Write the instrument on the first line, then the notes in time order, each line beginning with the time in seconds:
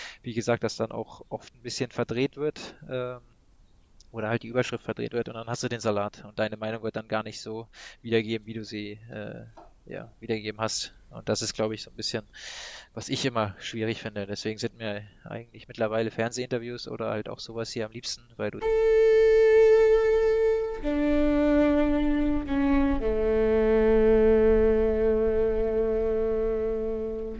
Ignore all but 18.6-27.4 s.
viola
18.61 A4
20.81 D4
22.46 C#4
23.00 A3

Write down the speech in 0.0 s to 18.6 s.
wie gesagt, das dann auch oft ein bisschen verdreht wird. Ähm, oder halt die Überschrift verdreht wird und dann hast du den Salat und deine Meinung wird dann gar nicht so wiedergeben, wie du sie äh, ja, wiedergegeben hast. Und das ist, glaube ich, so ein bisschen, was ich immer schwierig finde. Deswegen sind mir eigentlich mittlerweile Fernsehinterviews oder halt auch sowas hier am liebsten, weil du